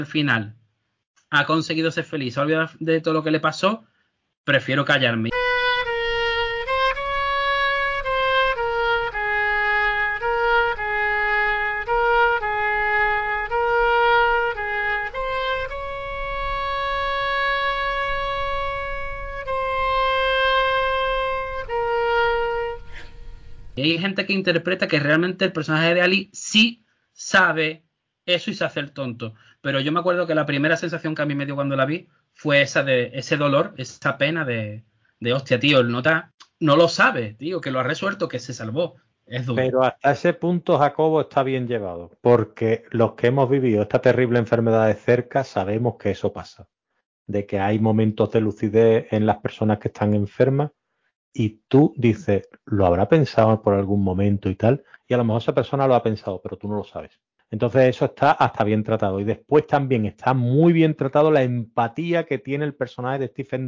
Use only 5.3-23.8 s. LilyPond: \new Staff \with { instrumentName = "oboe" } { \time 4/4 \tempo 4 = 110 b'4 ais'4. c''8 cis''4~ | cis''4 c''4 ais'4 gis'4~ | gis'4 ais'4 gis'2 | ais'4 gis'2 ais'4~ |
ais'4 gis'4 c''4 cis''4~ | cis''1~ | cis''2 c''2~ | c''2 ais'2 | }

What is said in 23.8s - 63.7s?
Y hay gente que interpreta que realmente el personaje de Ali sí sabe eso y se hace el tonto. Pero yo me acuerdo que la primera sensación que a mí me dio cuando la vi fue esa de ese dolor, esa pena de, de hostia, tío, el nota no lo sabe, tío, que lo ha resuelto, que se salvó. Es duro. Pero hasta ese punto Jacobo está bien llevado, porque los que hemos vivido esta terrible enfermedad de cerca sabemos que eso pasa, de que hay momentos de lucidez en las personas que están enfermas y tú dices, lo habrá pensado por algún momento y tal, y a lo mejor esa persona lo ha pensado, pero tú no lo sabes. Entonces eso está hasta bien tratado. Y después también está muy bien tratado la empatía que tiene el personaje de Stephen